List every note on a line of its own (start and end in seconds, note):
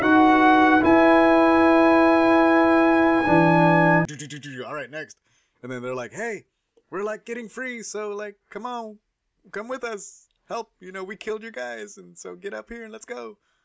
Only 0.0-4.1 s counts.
0.00 0.81 D#4
0.00 0.80 F#4
0.00 4.05 B4
0.00 0.83 F#5
0.80 3.23 E4
0.80 3.26 E4
0.80 4.05 G#5
3.26 4.05 E3
3.26 4.05 D4